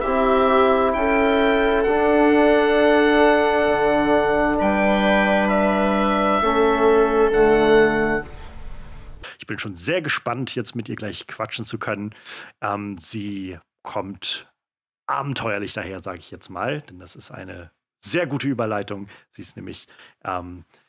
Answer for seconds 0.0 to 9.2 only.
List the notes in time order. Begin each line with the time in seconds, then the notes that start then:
0.00 C4 E4 G4 E5
0.93 C#4 A4 G5
1.83 D4 F#5
3.67 D3
4.59 G3 B4 G5
5.48 E5
6.41 A3 C#4 A4
7.30 D3 A3 F#5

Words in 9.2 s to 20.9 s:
Ich bin schon sehr gespannt, jetzt mit ihr gleich quatschen zu können. Ähm, sie kommt abenteuerlich daher, sage ich jetzt mal, denn das ist eine sehr gute Überleitung. Sie ist nämlich ähm,